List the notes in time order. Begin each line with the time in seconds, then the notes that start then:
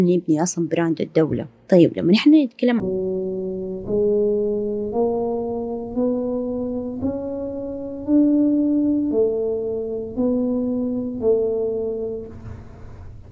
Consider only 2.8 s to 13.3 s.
2.80 F#3
3.86 G#3
4.92 A#3
5.94 B3
7.02 C#4
8.05 D4
9.11 A3
10.16 B3
11.20 A3